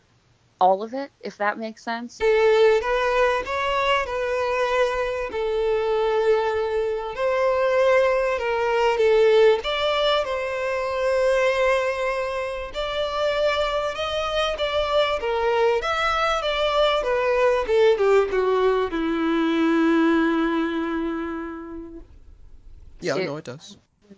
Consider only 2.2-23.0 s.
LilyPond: \new Staff \with { instrumentName = "violin" } { \time 4/4 \tempo 4 = 97 a'4 b'4 cis''4 b'4~ | b'4 a'2. | c''2 ais'4 a'4 | d''4 c''2.~ |
c''4 d''2 dis''4 | d''4 ais'4 e''4 d''4 | b'4 a'8 g'8 fis'4 e'4~ | e'1 | }